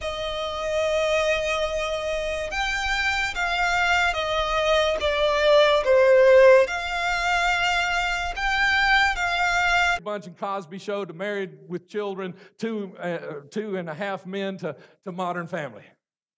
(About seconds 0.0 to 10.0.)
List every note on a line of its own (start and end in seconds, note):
0.01 2.50 D#5
2.50 3.34 G5
3.34 4.13 F5
4.13 4.97 D#5
5.00 5.83 D5
5.84 6.67 C5
6.67 8.33 F5
8.36 9.15 G5
9.15 9.98 F5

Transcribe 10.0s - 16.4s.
Bunch and Cosby Show to Married with Children, two, uh, two and a half men to, to Modern Family.